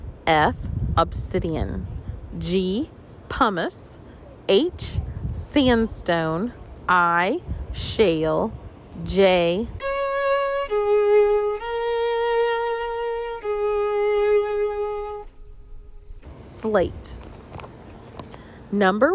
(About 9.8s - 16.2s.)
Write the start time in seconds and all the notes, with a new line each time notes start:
9.80 C#5
10.68 G#4
11.59 A#4
13.41 G#4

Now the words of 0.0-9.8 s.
F, obsidian, G, pumice, H, sandstone, I, shale, J,